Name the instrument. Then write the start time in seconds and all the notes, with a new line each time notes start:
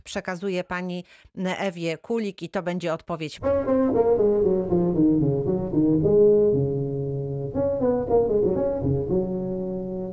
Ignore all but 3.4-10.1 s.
tuba
3.43 C#4
3.66 C4
3.94 A#3
4.17 G#3
4.43 F#3
4.70 F3
4.94 D#3
5.20 C#3
5.46 F#3
5.72 D#3
6.03 G#3
6.53 C#3
7.54 C#4
7.80 B3
8.09 A#3
8.28 G#3
8.44 F#3
8.55 C#4
8.82 C#3
9.09 F#3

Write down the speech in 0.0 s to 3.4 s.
przekazuje pani Ewie Kulik i to będzie odpowiedź